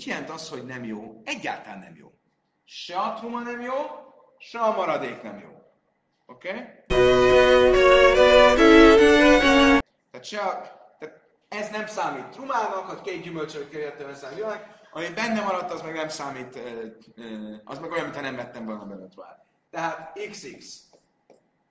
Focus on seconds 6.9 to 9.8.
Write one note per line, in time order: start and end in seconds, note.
6.90 7.29 B2
6.90 8.55 F#4
6.90 7.74 B4
6.90 7.73 D#5
7.32 7.74 B3
7.73 8.17 A#3
7.73 8.14 C#5
7.73 8.13 C#5
8.13 8.57 B3
8.13 8.54 B4
8.13 8.56 D5
8.56 8.99 C#4
8.56 8.98 E4
8.56 9.19 A4
8.56 8.97 E5
8.97 9.40 D4
8.97 9.41 D4
8.97 9.80 F#5
9.19 9.40 B4
9.40 9.81 A#3
9.40 9.81 C#4
9.40 9.81 C#5